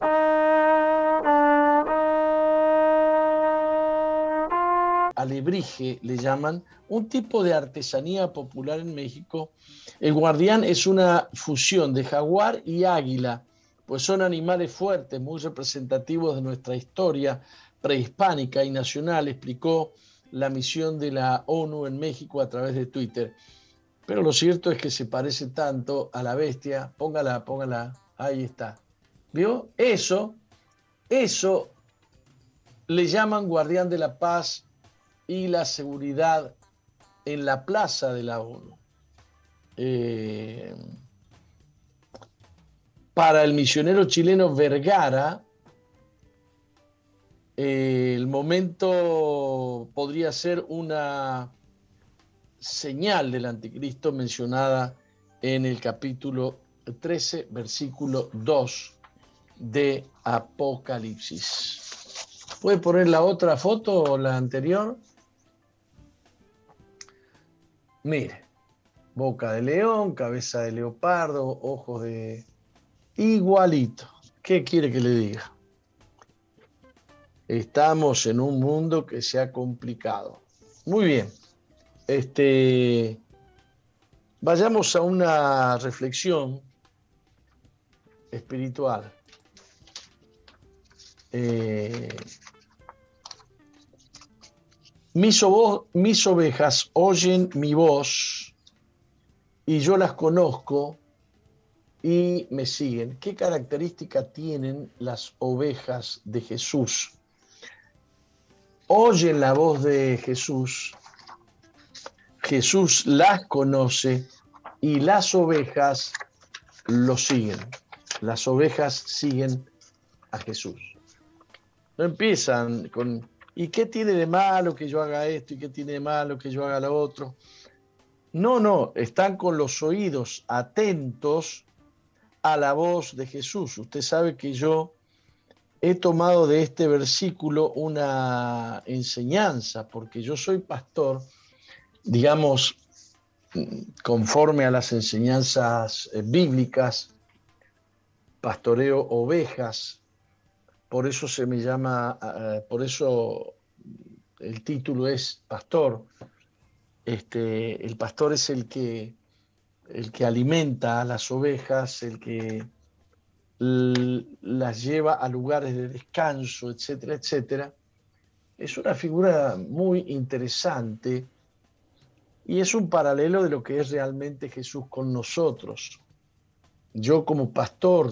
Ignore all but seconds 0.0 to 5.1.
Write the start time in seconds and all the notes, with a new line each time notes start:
0.02 D#4
1.23 D4
1.87 D#4
4.50 F4